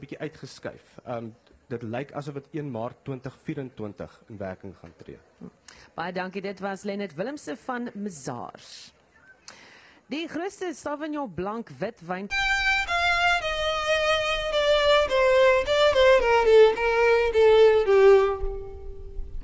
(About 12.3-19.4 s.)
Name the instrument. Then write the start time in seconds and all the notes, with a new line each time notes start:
violin
12.30 G5
12.87 F5
13.41 D#5
14.52 D5
15.09 C5
15.66 D5
15.93 C5
16.20 A#4
16.45 A4
16.76 A#4
17.33 A4
17.85 G4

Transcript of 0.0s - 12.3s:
'n bietjie uitgeskuif. Um dit lyk asof dit 1 Maart 2024 in werking gaan tree. Baie dankie. Dit was Lenet Willemse van Mzars. Die grootste Sauvignon Blanc witwyn